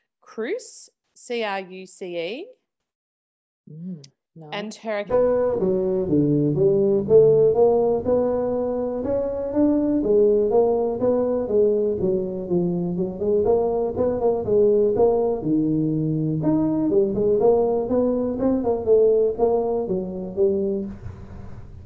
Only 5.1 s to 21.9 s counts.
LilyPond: \new Staff \with { instrumentName = "tuba" } { \time 4/4 \tempo 4 = 122 b4 fis4 d4 g4 | a4 ais4 b2 | cis'4 d'4 gis4 ais4 | b4 gis4 fis4 f4 |
fis8 gis8 ais4 b8 ais8 gis4 | ais4 dis2 dis'4 | g8 gis8 ais4 b4 c'8 ais8 | a4 ais4 fis4 g4 | }